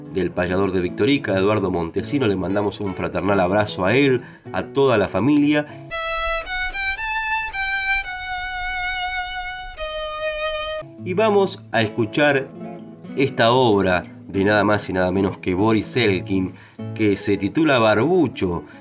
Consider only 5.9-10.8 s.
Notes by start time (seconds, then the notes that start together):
5.90 E5
6.46 F#5
6.73 G5
6.97 A5
7.52 G5
8.04 F#5
9.77 D#5